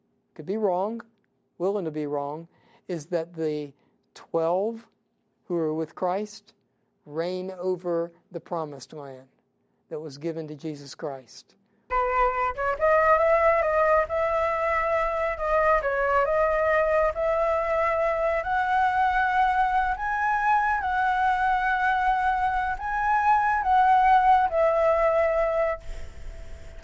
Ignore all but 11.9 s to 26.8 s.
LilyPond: \new Staff \with { instrumentName = "flute" } { \time 4/4 \tempo 4 = 138 b'4. cis''8 dis''4 e''4 | dis''4 e''2. | dis''4 cis''4 dis''2 | e''2. fis''4~ |
fis''2~ fis''8 gis''4.~ | gis''8 fis''2.~ fis''8~ | fis''4 gis''2 fis''4~ | fis''4 e''2. | }